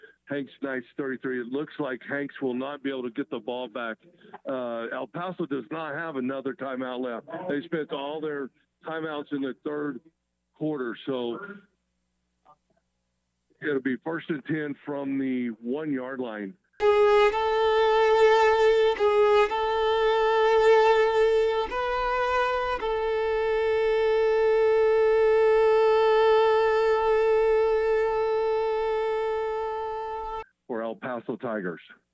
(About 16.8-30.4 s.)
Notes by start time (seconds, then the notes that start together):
16.80 G#4
17.32 A4
18.98 G#4
19.49 A4
21.70 B4
22.80 A4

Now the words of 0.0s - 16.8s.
Hanks Knights 33. It looks like Hanks will not be able to get the ball back. Uh, El Paso does not have another timeout left. They spent all their timeouts in the third quarter. So it'll be first and 10 from the one yard line